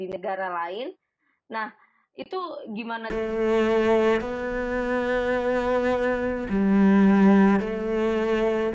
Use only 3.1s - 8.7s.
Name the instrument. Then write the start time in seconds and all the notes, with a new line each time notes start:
cello
3.10 A3
4.20 B3
6.49 G3
7.60 A3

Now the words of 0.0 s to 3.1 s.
di negara lain. Nah, itu gimana